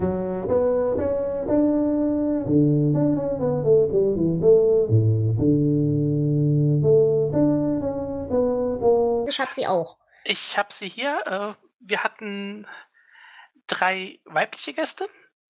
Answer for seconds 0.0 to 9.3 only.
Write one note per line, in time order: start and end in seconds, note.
0.00 0.47 F#3
0.48 0.97 B3
0.97 1.46 C#4
1.48 2.45 D4
2.46 2.94 D3
2.94 3.16 D4
3.16 3.39 C#4
3.39 3.63 B3
3.63 3.88 A3
3.92 4.15 G3
4.15 4.40 E3
4.41 4.89 A3
4.89 5.37 A2
5.38 6.82 D3
6.82 7.31 A3
7.33 7.80 D4
7.80 8.29 C#4
8.30 8.79 B3
8.81 9.26 A#3